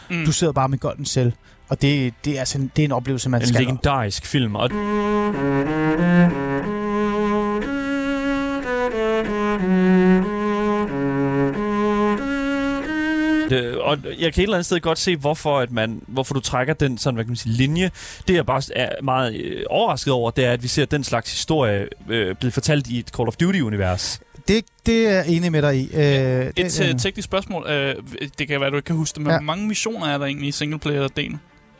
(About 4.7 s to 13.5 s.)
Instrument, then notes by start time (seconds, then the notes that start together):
cello
4.70 G#3
5.33 C#3
5.65 D#3
5.97 F3
6.30 C#3
6.63 G#3
7.64 C#4
8.63 B3
8.91 A3
9.27 G#3
9.59 F#3
10.23 G#3
10.88 C#3
11.55 G#3
12.17 C#4
12.85 D#4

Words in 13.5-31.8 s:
det, og jeg kan et eller andet sted godt se, hvorfor, at man, hvorfor du trækker den sådan, hvad kan man sige, linje. Det jeg bare er meget øh, overrasket over, det er, at vi ser den slags historie øh, blive fortalt i et Call of Duty-univers. Det, det er jeg enig med dig i. Øh, Et det, øh, teknisk spørgsmål. Øh, det kan være, du ikke kan huske det, men Ja. hvor mange missioner er der egentlig i singleplayer-delen?